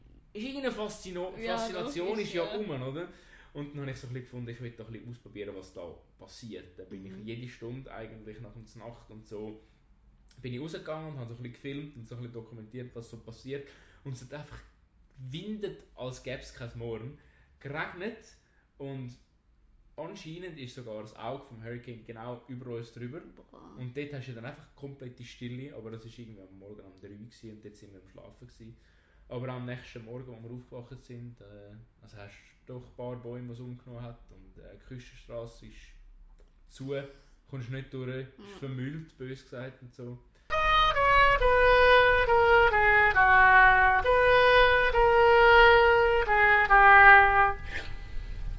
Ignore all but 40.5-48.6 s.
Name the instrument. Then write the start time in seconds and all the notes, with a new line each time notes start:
oboe
40.50 D#5
40.94 C#5
41.40 B4
42.27 A#4
42.71 G#4
43.14 F#4
44.04 B4
44.93 A#4
46.26 G#4
46.68 G4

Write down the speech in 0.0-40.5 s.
ist irgendeine Faszino Ja, Faszination logisch, ist ja ja. um, oder? Und dann habe ich so ein bisschen gefunden, ich will da ein bisschen ausprobieren, was da passiert. Da bin Mhm. ich jede Stunde eigentlich nach der Nacht und so bin ich rausgegangen und habe so ein bisschen gefilmt und so ein bisschen dokumentiert, was so passiert. Und es hat einfach gewindet, als gäbe es kein Morgen, geregnet und anscheinend ist sogar das Auge vom Hurricane genau über uns drüber. Und dort hast du dann einfach komplette Stille, aber das war irgendwie am Morgen um 3 Uhr und dort sind wir am Schlafen. Gewesen. Aber am nächsten Morgen, als wir aufgewacht sind, äh, also hast du doch ein paar Bäume, die es umgenommen hat und äh, die Küstenstraße ist zu, kommst nicht durch, ist vermüllt, bös gesagt und so.